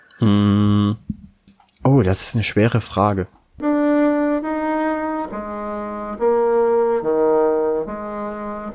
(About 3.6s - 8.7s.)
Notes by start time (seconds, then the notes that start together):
3.60 D4
4.41 D#4
5.31 G#3
6.18 A#3
7.02 D#3
7.86 G#3